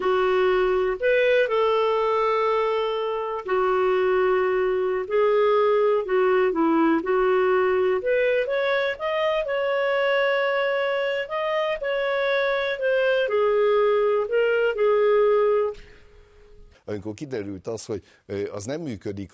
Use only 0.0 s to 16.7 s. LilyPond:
\new Staff \with { instrumentName = "clarinet" } { \time 4/4 \tempo 4 = 122 fis'2 b'4 a'4~ | a'2. fis'4~ | fis'2~ fis'16 gis'4.~ gis'16~ | gis'16 fis'4 e'4 fis'4.~ fis'16~ |
fis'16 b'4 cis''4 dis''4 cis''8.~ | cis''2. dis''4 | cis''2 c''4 gis'4~ | gis'4 ais'4 gis'2 | }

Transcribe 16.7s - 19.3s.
amikor kiderült az, hogy az nem működik,